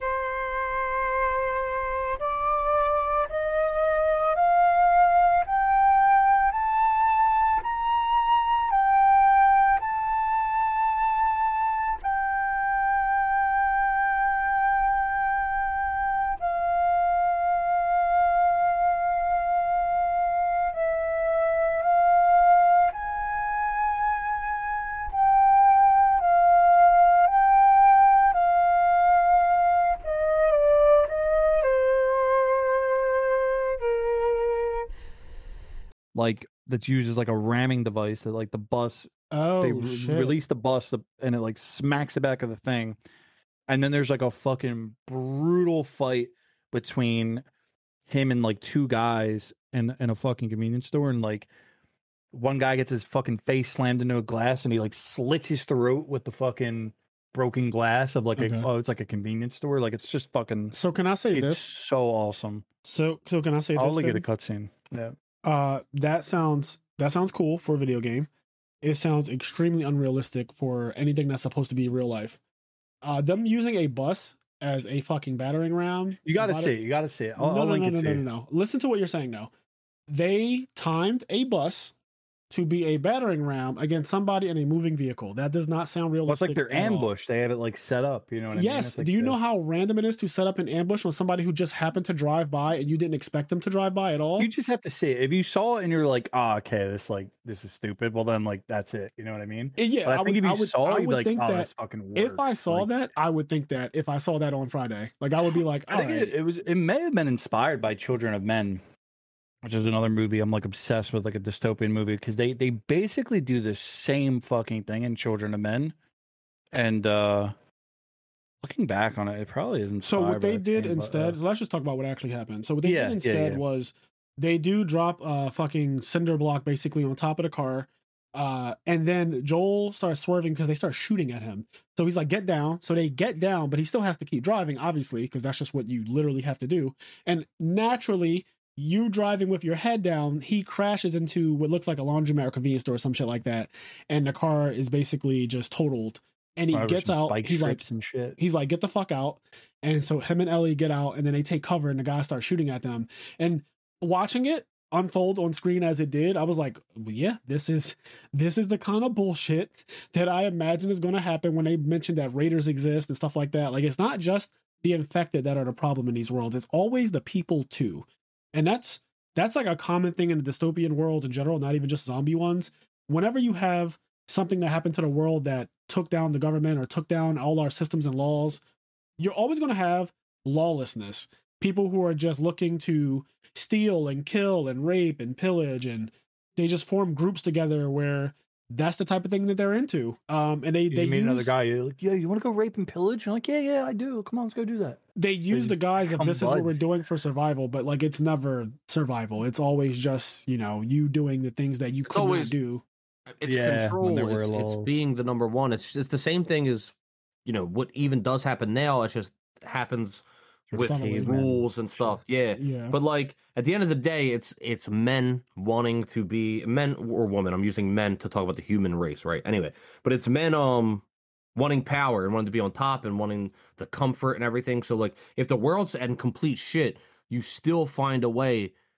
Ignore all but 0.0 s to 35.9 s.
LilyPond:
\new Staff \with { instrumentName = "flute" } { \time 4/4 \tempo 4 = 55 c''2 d''4 dis''4 | f''4 g''4 a''4 ais''4 | g''4 a''2 g''4~ | g''2. f''4~ |
f''2. e''4 | f''4 gis''2 g''4 | f''4 g''4 f''4. dis''8 | d''8 dis''8 c''2 ais'4 | }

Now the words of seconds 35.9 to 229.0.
like that's used as like a ramming device that like the bus oh they re- release the bus and it like smacks the back of the thing. And then there's like a fucking brutal fight between him and like two guys in in a fucking convenience store and like one guy gets his fucking face slammed into a glass and he like slits his throat with the fucking broken glass of like okay. a oh it's like a convenience store. Like it's just fucking so can i say this? so awesome. So so can i say i'll this look at a cutscene. Yeah. Uh that sounds that sounds cool for a video game. It sounds extremely unrealistic for anything that's supposed to be real life. Uh them using a bus as a fucking battering ram you gotta see it. You gotta see it. I'll, no, I'll no, no, no, no, no, no. Listen to what you're saying now they timed a bus to be a battering ram against somebody in a moving vehicle. That does not sound realistic. Well, it's like they're ambush. They have it like set up. You know what yes. I mean? Like Do you the... know how random it is to set up an ambush on somebody who just happened to drive by and you didn't expect them to drive by at all? You just have to see it. If you saw it and you're like, oh, okay, this like this is stupid. Well, then like that's it. You know what I mean? Yeah. But I, I think would, if you would, saw, I would like, think oh, that fucking if I saw like, that, I would think that if I saw that on Friday, like I would be like, I think right. it, it was. It may have been inspired by Children of Men which is another movie I'm like obsessed with, like a dystopian movie, because they they basically do the same fucking thing in Children of Men, and uh looking back on it, it probably isn't. So what they did thing, instead, but, uh, so let's just talk about what actually happened. So what they yeah, did instead yeah, yeah. was they do drop a fucking cinder block basically on top of the car. Uh, and then Joel starts swerving because they start shooting at him. So he's like, get down. So they get down, but he still has to keep driving, obviously, because that's just what you literally have to do. And naturally, you driving with your head down, he crashes into what looks like a laundromat or convenience store or some shit like that, and the car is basically just totaled. And he Probably gets out. He's like, he's like, get the fuck out. And so him and Ellie get out, and then they take cover, and the guy starts shooting at them. And watching it unfold on screen as it did, I was like, well, yeah, this is this is the kind of bullshit that I imagine is going to happen when they mention that raiders exist and stuff like that. Like, it's not just the infected that are the problem in these worlds; it's always the people too. And that's that's like a common thing in the dystopian worlds in general, not even just zombie ones. Whenever you have something that happened to the world that took down the government or took down all our systems and laws, you're always going to have lawlessness. People who are just looking to steal and kill and rape and pillage, and they just form groups together where that's the type of thing that they're into. Um, and they You they meet use, another guy. You're like, yeah, you want to go rape and pillage? I'm like, yeah, yeah, I do. Come on, let's go do that. they use They the guise of become this is what we're doing for survival, but like it's never survival. It's always just you know you doing the things that you It's could not always- do. It's Yeah, control. there were It's, it's being the number one. It's it's the same thing as you know what even does happen now. It just happens with subtly. rules and stuff. Yeah. Yeah, But like at the end of the day, it's it's men wanting to be men or women. I'm using men to talk about the human race, right? Anyway, but it's men um wanting power and wanting to be on top and wanting the comfort and everything. So like if the world's in complete shit, you still find a way